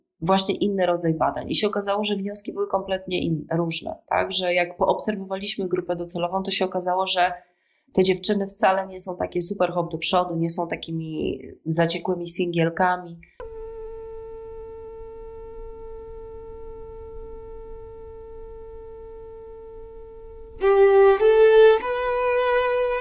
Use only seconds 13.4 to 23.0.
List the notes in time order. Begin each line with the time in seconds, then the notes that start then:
13.40 A4
20.61 G4
21.19 A4
21.81 B4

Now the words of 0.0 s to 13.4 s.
właśnie inny rodzaj badań. I się okazało, że wnioski były kompletnie inne, różne. Tak? Że jak poobserwowaliśmy grupę docelową, to się okazało, że te dziewczyny wcale nie są takie super hop do przodu, nie są takimi zaciekłymi singielkami,